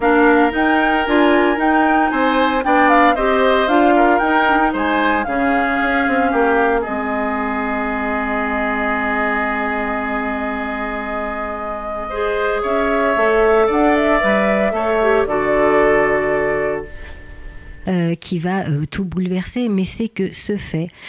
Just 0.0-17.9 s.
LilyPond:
<<
  \new Staff \with { instrumentName = "flute" } { \time 4/4 \tempo 4 = 114 f''4 g''4 gis''4 g''4 | gis''4 g''8 f''8 dis''4 f''4 | g''4 gis''4 f''2~ | f''4 dis''2.~ |
dis''1~ | dis''1 | e''2 fis''8 e''4.~ | e''4 d''2. | }
  \new Staff \with { instrumentName = "oboe" } { \time 4/4 ais'1 | c''4 d''4 c''4. ais'8~ | ais'4 c''4 gis'2 | g'4 gis'2.~ |
gis'1~ | gis'2. c''4 | cis''2 d''2 | cis''4 a'2. | }
  \new Staff \with { instrumentName = "clarinet" } { \time 4/4 d'4 dis'4 f'4 dis'4~ | dis'4 d'4 g'4 f'4 | dis'8 d'16 dis'4~ dis'16 cis'2~ | cis'4 c'2.~ |
c'1~ | c'2. gis'4~ | gis'4 a'2 b'4 | a'8 g'8 fis'2. | }
  \new Staff \with { instrumentName = "bassoon" } { \time 4/4 ais4 dis'4 d'4 dis'4 | c'4 b4 c'4 d'4 | dis'4 gis4 cis4 cis'8 c'8 | ais4 gis2.~ |
gis1~ | gis1 | cis'4 a4 d'4 g4 | a4 d2. | }
>>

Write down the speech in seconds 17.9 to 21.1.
euh, qui va tout bouleverser, mais c'est que ce fait